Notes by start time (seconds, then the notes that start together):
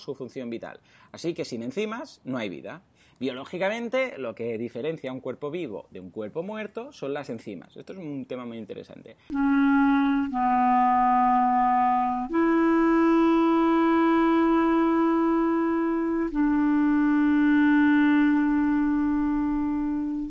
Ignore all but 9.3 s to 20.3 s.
9.30 C#4
10.30 B3
12.30 E4
16.30 D4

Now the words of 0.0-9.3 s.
su función vital. Así que sin enzimas no hay vida. Biológicamente, lo que diferencia un cuerpo vivo de un cuerpo muerto son las enzimas. Esto es un tema muy interesante.